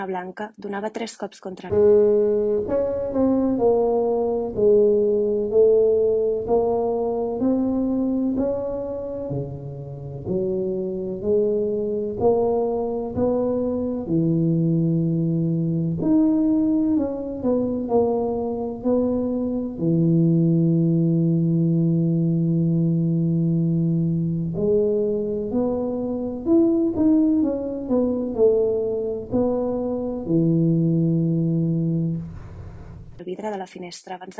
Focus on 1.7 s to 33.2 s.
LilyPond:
\new Staff \with { instrumentName = "tuba" } { \time 4/4 \tempo 4 = 63 gis4 cis'8 c'8 ais4 gis4 | a4 ais4 c'4 cis'4 | cis4 fis4 gis4 ais4 | b4 e2 dis'4 |
cis'8 b8 ais4 b4 e4~ | e1 | gis4 b4 e'8 dis'8 cis'8 b8 | a4 b4 e2 | }